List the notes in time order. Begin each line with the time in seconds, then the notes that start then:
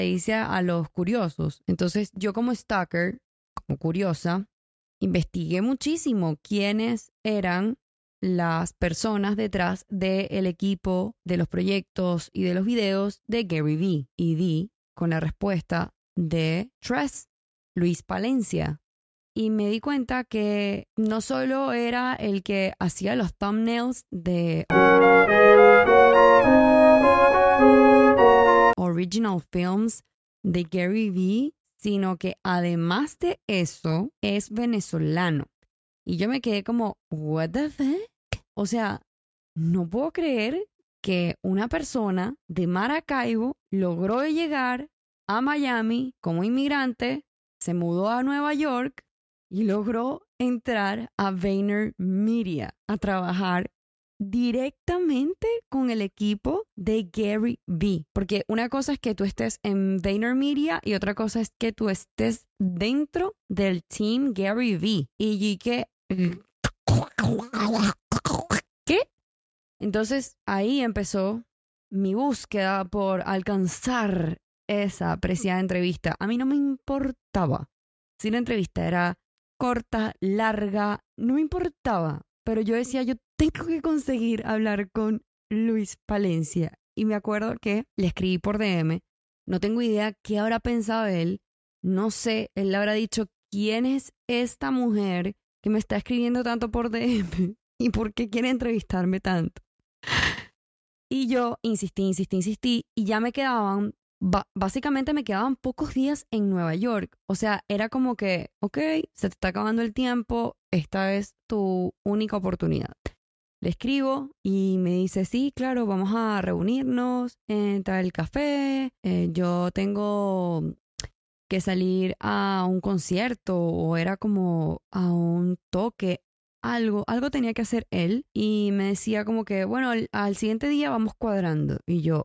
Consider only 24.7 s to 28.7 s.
24.70 F#3 C#4 A#4 F#5
25.01 F5
25.26 G#3 G#4 B4 D#5
25.56 F5
25.85 A#3 F#4 C#5 F#5
26.13 F4 A#5
26.41 C4 D#4 D#5 G#5
27.01 C#4 F4 C#5
27.32 F#4
27.58 C4 G#4
28.16 A#3 F#4 A#5
28.45 F4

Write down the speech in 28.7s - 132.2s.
original films de Gary Vee, sino que además de eso es venezolano. Y yo me quedé como, ¿What the fuck? O sea, no puedo creer que una persona de Maracaibo logró llegar a Miami como inmigrante, se mudó a Nueva York y logró entrar a Media a trabajar directamente con el equipo de Gary Vee. Porque una cosa es que tú estés en Media y otra cosa es que tú estés dentro del team Gary Vee. Y que... Entonces ahí empezó mi búsqueda por alcanzar esa preciada entrevista. A mí no me importaba si la entrevista era corta, larga, no me importaba, pero yo decía, yo tengo que conseguir hablar con Luis Palencia. Y me acuerdo que le escribí por DM, no tengo idea qué habrá pensado él, no sé, él le habrá dicho, ¿quién es esta mujer que me está escribiendo tanto por DM? ¿Y por qué quiere entrevistarme tanto? Y yo insistí, insistí, insistí y ya me quedaban, básicamente me quedaban pocos días en Nueva York. O sea, era como que, ok, se te está acabando el tiempo, esta es tu única oportunidad. Le escribo y me dice, sí, claro, vamos a reunirnos, entrar el café, eh, yo tengo que salir a un concierto o era como a un toque algo, algo tenía que hacer él y me decía como que, bueno, al, siguiente día vamos cuadrando. Y yo,